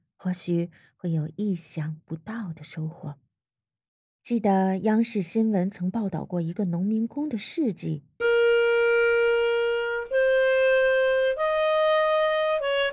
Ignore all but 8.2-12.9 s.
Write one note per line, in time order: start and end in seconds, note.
8.20 10.07 A#4
10.10 11.36 C5
11.36 12.60 D#5
12.60 12.92 C#5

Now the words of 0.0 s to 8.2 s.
或许会有意想不到的收获。记得央视新闻曾报道过一个农民工的事迹，